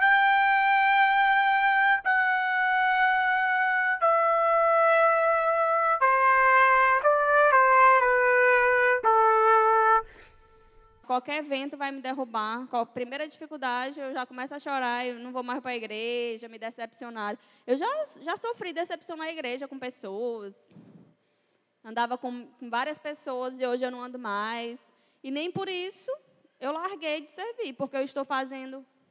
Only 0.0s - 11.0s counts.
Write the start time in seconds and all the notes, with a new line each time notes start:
0.00 G5
2.04 F#5
4.00 E5
6.00 C5
7.03 D5
7.51 C5
8.00 B4
9.03 A4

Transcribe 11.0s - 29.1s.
Qualquer evento vai me derrubar. Qual, primeira dificuldade, eu já começo a chorar, eu não vou mais para a igreja, me decepcionar. Eu já, já sofri decepção na igreja com pessoas. Andava com, com várias pessoas e hoje eu não ando mais. E nem por isso eu larguei de servir, porque eu estou fazendo